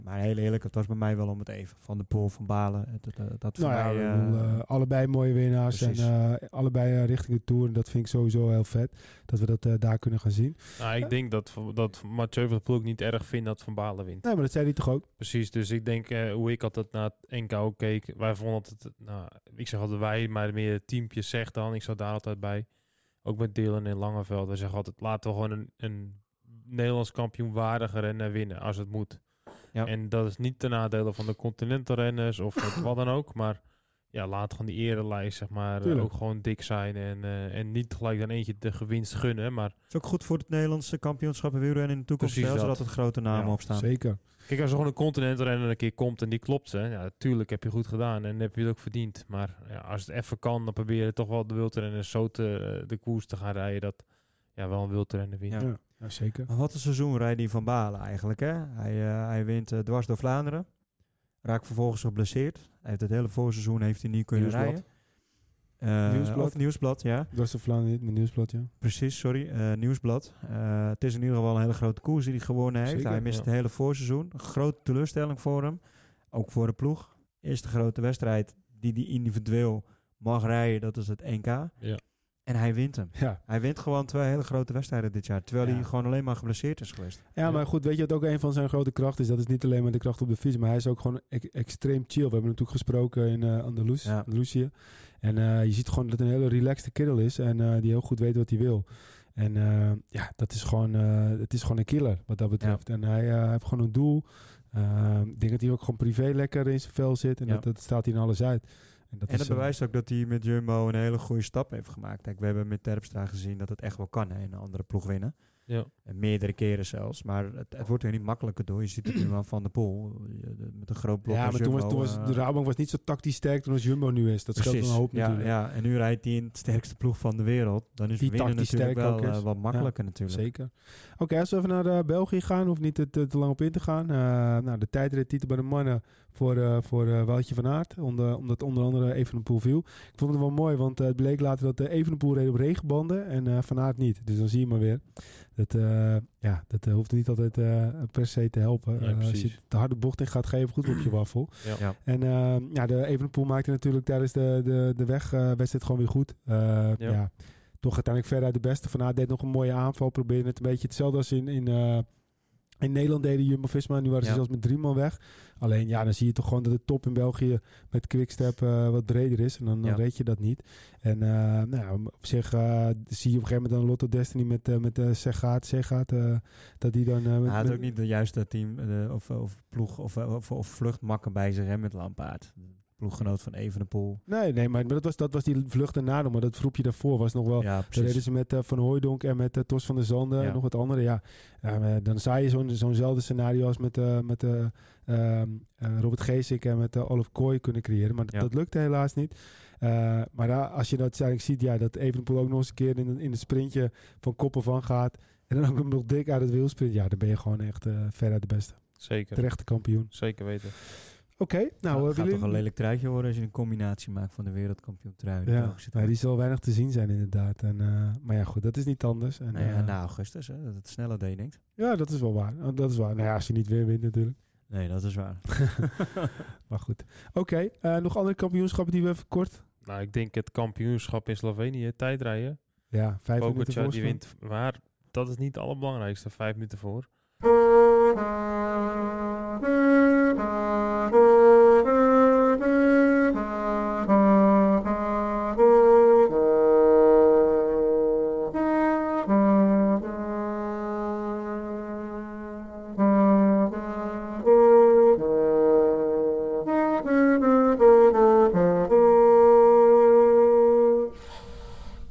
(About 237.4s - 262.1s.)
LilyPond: \new Staff \with { instrumentName = "bassoon" } { \time 4/4 \tempo 4 = 81 ais4 gis2 cis'4 | gis4 ais4 c'4 cis'4 | gis4 g4 gis4 ais4 | dis2. dis'4 |
g4 gis2.~ | gis4 g4 gis4 ais4 | dis2 dis'8 cis'8 c'8 ais8 | a8 f8 ais2. | }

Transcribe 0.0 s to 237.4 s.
Maar heel eerlijk, het was bij mij wel om het even. Van de Poel, van Balen. Had voor Nou ja, mij... bedoel, eh, eh, allebei mooie winnaars precies. en eh, allebei richting de Tour. En dat vind ik sowieso heel vet, dat we dat eh, daar kunnen gaan zien. Nou, ik denk dat, dat Mathieu van der Poel ook niet erg vindt dat Van Balen wint. Nee, maar dat zei hij toch ook? Precies, dus ik denk eh, hoe ik altijd naar het NK ook keek. Wij vonden het, nou, ik zeg altijd wij, maar meer het teampje zegt dan. Ik zat daar altijd bij. Ook met Dylan en Langeveld. We zeggen altijd, laten we gewoon een, een Nederlands kampioen waardige renner winnen als het moet. Ja. En dat is niet ten nadele van de continental renners of het wat dan ook. Maar ja, laat gewoon die erelijst zeg maar Tuurlijk. ook gewoon dik zijn. En, eh, en niet gelijk dan eentje de gewinst gunnen. Maar is ook goed voor het Nederlandse kampioenschap en wielrennen in de toekomst. Precies zodat dat. het grote namen Ja, op staan. Zeker. Kijk, als er gewoon een continental renner een keer komt en die klopt, hè, ja, natuurlijk heb je goed gedaan en heb je het ook verdiend. Maar ja, als het even kan, dan probeer je toch wel de wildrenners zo te, de koers te gaan rijden dat ja, wel een wildrenner wint. Ja. Ja. Zeker. Maar wat een seizoen rijdt die van Balen eigenlijk. Hè? Hij, eh, hij wint eh, dwars door Vlaanderen. Raakt vervolgens geblesseerd. Hij heeft het hele voorseizoen heeft hij niet kunnen Nieuwsblad. rijden. Eh, Nieuwsblad. Of Nieuwsblad, ja. Dat was de Vlaanderen niet, mijn nieuwsblad, ja. Precies, sorry. eh, Nieuwsblad. Eh, het is in ieder geval een hele grote koers die hij gewonnen heeft. Zeker, hij mist ja. het hele voorseizoen. Grote teleurstelling voor hem. Ook voor de ploeg. Eerste grote wedstrijd die hij individueel mag rijden, dat is het NK. Ja. En hij wint hem. Ja. Hij wint gewoon twee hele grote wedstrijden dit jaar. Terwijl Ja. hij gewoon alleen maar geblesseerd is geweest. Ja, maar goed, weet je wat ook een van zijn grote krachten is? Dat is niet alleen maar de kracht op de fiets, maar hij is ook gewoon e- extreem chill. We hebben natuurlijk gesproken in eh Andalus, Ja. Andalusië. En eh, je ziet gewoon dat het een hele relaxte kerel is en eh, die heel goed weet wat hij wil. En eh, ja, dat is gewoon, eh, het is gewoon een killer wat dat betreft. En hij eh, heeft gewoon een doel. Eh, ik denk dat hij ook gewoon privé lekker in zijn vel zit en Ja. dat, dat staat hij in alles uit. En dat, En is, dat eh, bewijst ook dat hij met Jumbo een hele goede stap heeft gemaakt. Kijk, we hebben met Terpstra gezien dat het echt wel kan, hè, in een andere ploeg winnen. Ja. En meerdere keren zelfs. Maar het, het wordt er niet makkelijker door. Je ziet het nu wel van de pool. Met een groot blok. Ja, maar toen was, toen was eh, de Rabobank was niet zo tactisch sterk toen als Jumbo nu is. Dat scheelt een hoop ja, natuurlijk. ja, en nu rijdt hij in het sterkste ploeg van de wereld. Dan is Die winnen tactisch natuurlijk sterk wel eh, wat makkelijker natuurlijk. Zeker. Oké, als we even naar eh, België gaan, hoeft niet te, te, te lang op in te gaan. Eh, nou, de tijdrittitel bij de mannen voor, eh voor eh, Woutje van Aert, onder, omdat onder andere Evenepoel viel. Ik vond het wel mooi, want eh, het bleek later dat de Evenepoel reed op regenbanden en eh Van Aert niet. Dus dan zie je maar weer. Dat, eh, ja, dat eh, hoeft niet altijd eh, per se te helpen. Nee, Eh, als je de harde bocht in gaat geven, goed op je waffel. Ja. Ja. En eh, ja, de Evenepoel maakte natuurlijk tijdens de, de, de wegwedstrijd gewoon weer goed. Eh, ja. toch uiteindelijk verder uit de beste. Van Aert deed nog een mooie aanval. Probeerde het een beetje hetzelfde als in, in, eh, in Nederland deden Jumbo-Visma. Nu waren ze Ja. zelfs met drie man weg. Alleen ja, dan zie je toch gewoon dat de top in België met Quickstep eh wat breder is. En dan, dan Ja. reed je dat niet. En eh, nou ja, op zich eh, zie je op een gegeven moment dan Lotto Destiny met, met uh, Segaat. Segaat dat die dan... met, Hij had ook niet de juiste team of, of ploeg of, of, of vluchtmakker bij zich hè, met Lampaard. Ploeggenoot van Evenepoel. Nee, nee, maar dat was, dat was die vlucht nog. Maar dat groepje daarvoor was nog wel... Ja, reden ze met eh, Van Hooijdonk en met eh, Tos van der Zanden en nog wat andere. Ja, dan zou je zo'n zo'nzelfde scenario als met, eh, met eh, ehm, eh, Robert Geesink en met Olaf Kooi kunnen creëren. Maar dat, Ja. dat lukte helaas niet. Maar daar, als je dat uiteindelijk ziet, ja, dat Evenepoel ook nog eens een keer in, in het sprintje van koppen van gaat. En dan ook nog dik uit het wielsprint. Ja, dan ben je gewoon echt ver uit de beste. Zeker. Terechte kampioen. Zeker weten. Oké, nou, Nou, eh, het gaat willen toch een lelijk truitje worden als je een combinatie maakt van de wereldkampioen trui. Ja, ja, die zal weinig te zien zijn inderdaad. En, eh, maar ja, goed, dat is niet anders. En, Nou ja, eh, na augustus, hè, dat het sneller deed, denkt. Ja, dat is wel waar. Oh, Dat is waar. Nou ja, als je niet weer wint natuurlijk. Nee, dat is waar. Maar goed. Oké, eh, nog andere kampioenschappen die we even kort... Nou, ik denk het kampioenschap in Slovenië, tijdrijden. Ja, vijf minuten Pogacar die wint. Maar dat is niet het allerbelangrijkste, vijf minuten voor.